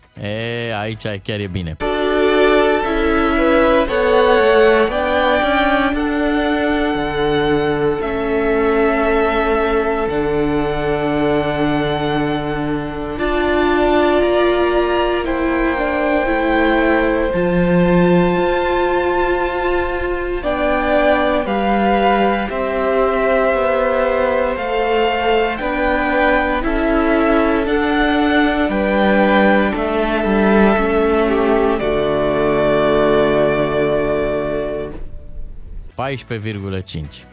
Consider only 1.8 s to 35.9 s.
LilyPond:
<<
  \new Staff \with { instrumentName = "violin" } { \time 4/4 \tempo 4 = 58 d''4 e''4 fis''4 g''4 | fis''2 e''2 | fis''2. a''4 | ais''4 g''2 a''4~ |
a''2 g''4 f''4 | e''2 f''4 g''4 | e''4 fis''4 g''4 e''4~ | e''4 d''2. | }
  \new Staff \with { instrumentName = "violin" } { \time 4/4 a'4. b'8 cis''4 d''4 | a'1~ | a'2. d''4~ | d''4 c''2.~ |
c''2 d''4 b'4 | c''2. b'4 | a'2 b'4 a'4~ | a'8 g'8 fis'2. | }
  \new Staff \with { instrumentName = "viola" } { \time 4/4 fis'4 e'4 a'4 d'4~ | d'2 cis'2 | d'2. f'4~ | f'4 e'8 d'8 e'4 f'4~ |
f'2 d'4 g'4~ | g'2 a'4 d'4 | e'4 d'2. | cis'4 a2. | }
  \new Staff \with { instrumentName = "cello" } { \time 4/4 d'4 cis'4 b8 a8 b8 cis'8 | d'4 d4 a2 | d2. d'4 | ais2 a4 f4 |
f'2 b4 g4 | c'4 b4 a4 b4 | cis'4 d'4 g4 a8 g8 | a4 d2. | }
>>